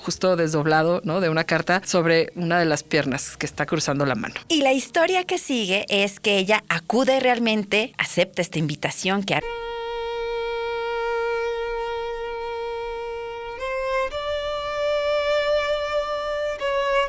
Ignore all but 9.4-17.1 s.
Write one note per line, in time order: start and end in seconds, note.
9.41 13.58 A#4
13.58 14.10 C5
14.10 16.58 D5
16.59 17.09 C#5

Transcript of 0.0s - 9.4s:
justo desdoblado, ¿no? De una carta sobre una de las piernas que está cruzando la mano. Y la historia que sigue es que ella acude realmente, acepta esta invitación que ha